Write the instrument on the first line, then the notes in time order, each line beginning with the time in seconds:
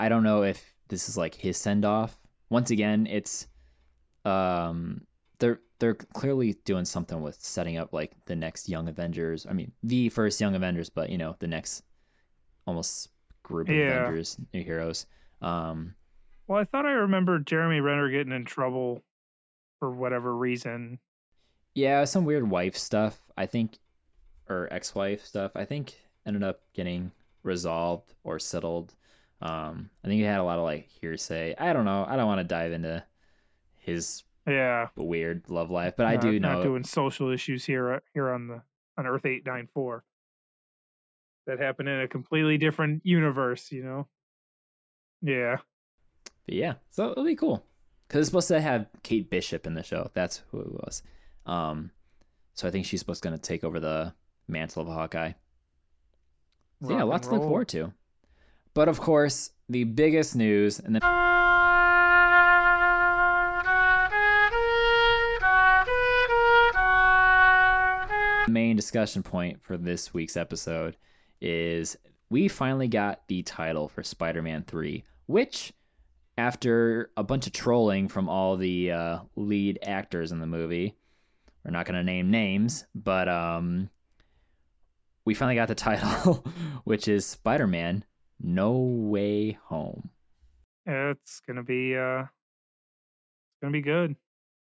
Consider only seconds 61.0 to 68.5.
oboe
61.01 F4
63.64 F#4
64.10 G#4
64.51 A#4
65.40 F#4
65.86 B4
66.28 A#4
66.73 F#4
68.09 G#4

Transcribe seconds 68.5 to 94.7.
main discussion point for this week's episode is we finally got the title for Spider-Man 3, which after a bunch of trolling from all the uh, lead actors in the movie, we're not going to name names, but um, we finally got the title, which is Spider-Man No Way Home. it's gonna be uh, it's gonna be good.